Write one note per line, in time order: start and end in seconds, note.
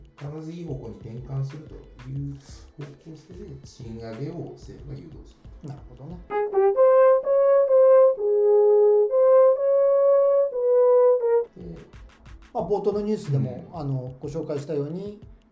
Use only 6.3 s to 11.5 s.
6.30 6.51 G#4
6.52 6.75 G4
6.75 7.22 C5
7.23 7.68 C#5
7.68 8.15 C5
8.17 9.09 G#4
9.09 9.56 C5
9.56 10.50 C#5
10.52 11.20 B4
11.20 11.43 A#4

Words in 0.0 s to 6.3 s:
必ずいい方向に転換するという方向性で賃上げを政府が誘導すなるほどね。